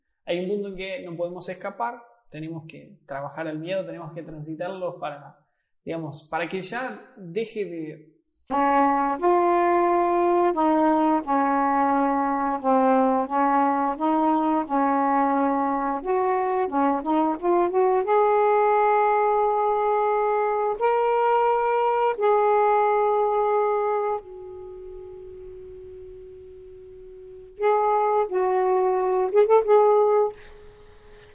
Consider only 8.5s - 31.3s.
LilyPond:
\new Staff \with { instrumentName = "saxophone" } { \time 4/4 \tempo 4 = 88 cis'4 f'2 dis'4 | cis'2 c'4 cis'4 | dis'4 cis'2 fis'4 | cis'8 dis'8 f'8 fis'8 gis'2~ |
gis'2 ais'2 | gis'2. fis'4~ | fis'1 | gis'4 fis'4. gis'16 a'16 gis'4 | }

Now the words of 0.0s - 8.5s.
Hay un punto en que no podemos escapar, tenemos que trabajar el miedo, tenemos que transitarlo para, digamos, para que ya deje de,